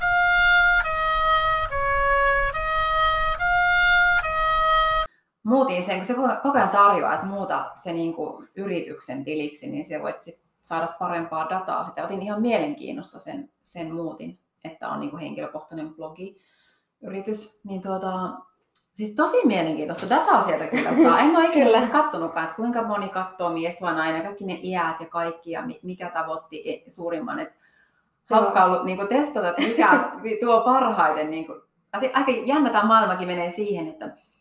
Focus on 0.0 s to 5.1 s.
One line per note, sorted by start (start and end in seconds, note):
0.00 0.83 F5
0.83 1.67 D#5
1.70 2.53 C#5
2.53 3.37 D#5
3.38 4.22 F5
4.22 5.06 D#5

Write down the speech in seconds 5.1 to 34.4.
muutin sen, kun se koko ajan tarjoaa, että muuta se niinku yrityksen tiliksi, niin se voit sit saada parempaa dataa. Sitä otin ihan mielenkiinnosta sen, sen muutin, että on niinku henkilökohtainen blogi, yritys, niin tuota, Siis tosi mielenkiintoista dataa sieltä kyllä saa. En ole ikinä edes kattonutkaan, että kuinka moni katsoo mies vai nainen, kaikki ne iät ja kaikki ja mikä tavoitti suurimman. Että hauska ollut niin testata, että mikä tuo parhaiten. Niin kuin, aika jännä tämä maailmakin menee siihen, että,